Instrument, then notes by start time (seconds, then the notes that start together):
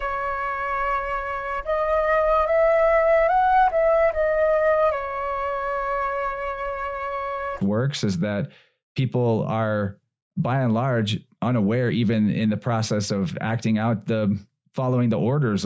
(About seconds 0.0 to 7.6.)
flute
0.00 C#5
1.64 D#5
2.46 E5
3.28 F#5
3.71 E5
4.13 D#5
4.91 C#5